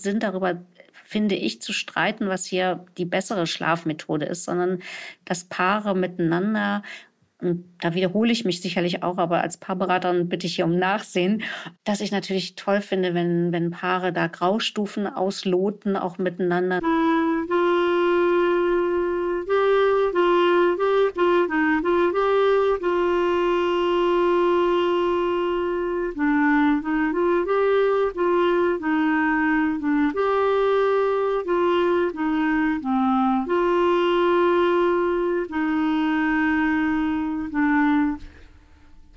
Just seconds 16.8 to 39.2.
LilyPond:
\new Staff \with { instrumentName = "clarinet" } { \time 4/4 \tempo 4 = 90 e'4 f'2. | g'4 f'4 g'8 f'8 dis'8 f'8 | g'4 f'2.~ | f'2 d'4 dis'8 f'8 |
g'4 f'4 dis'4. d'8 | g'2 f'4 dis'4 | c'4 f'2. | dis'2. d'4 | }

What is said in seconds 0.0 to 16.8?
Sinn darüber, finde ich, zu streiten, was hier die bessere Schlafmethode ist, sondern dass Paare miteinander und da wiederhole ich mich sicherlich auch, aber als Paarberaterin bitte ich hier um Nachsehen, dass ich natürlich toll finde, wenn, wenn Paare da Graustufen ausloten, auch miteinander.